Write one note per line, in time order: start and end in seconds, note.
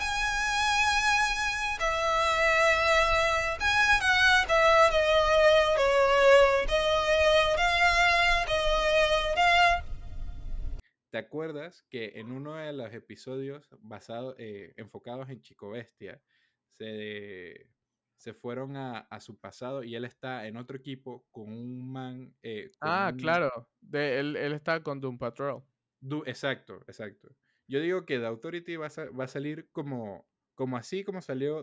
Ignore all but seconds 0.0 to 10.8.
0.00 1.78 G#5
1.79 3.57 E5
3.60 4.00 G#5
4.00 4.44 F#5
4.48 4.90 E5
4.90 5.77 D#5
5.77 6.66 C#5
6.68 7.56 D#5
7.56 8.45 F5
8.47 9.35 D#5
9.35 9.80 F5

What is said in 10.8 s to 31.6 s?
¿Te acuerdas que en uno de los episodios basados, eh, enfocados en Chico Bestia, se, se fueron a, a su pasado y él está en otro equipo con un man. eh, con Ah, un- claro. De, él, él está con Doom Patrol. Du- exacto, exacto. Yo digo que The Authority va a, va a salir como, como así como salió